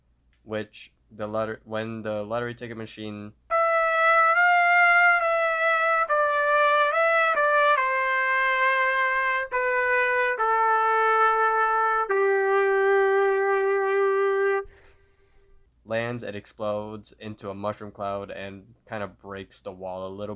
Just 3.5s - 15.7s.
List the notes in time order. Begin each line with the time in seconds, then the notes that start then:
3.50 E5
4.35 F5
5.20 E5
6.08 D5
6.92 E5
7.35 D5
7.77 C5
9.51 B4
10.38 A4
12.09 G4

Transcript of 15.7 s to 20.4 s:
lands, it explodes into a mushroom cloud and kind of breaks the wall a little